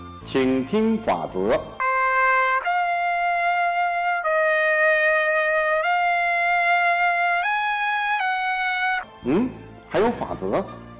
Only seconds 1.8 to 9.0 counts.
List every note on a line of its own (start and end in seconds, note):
1.80 2.60 C5
2.64 4.23 F5
4.23 5.83 D#5
5.83 7.43 F5
7.43 8.20 G#5
8.20 9.00 F#5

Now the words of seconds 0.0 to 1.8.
请听法则。